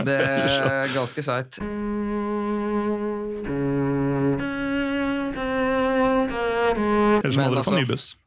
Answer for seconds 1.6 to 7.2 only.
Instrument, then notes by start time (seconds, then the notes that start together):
cello
1.60 G#3
3.47 C#3
4.39 C#4
5.35 C4
6.29 A#3
6.76 G#3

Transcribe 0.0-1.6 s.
Det er ganske seigt.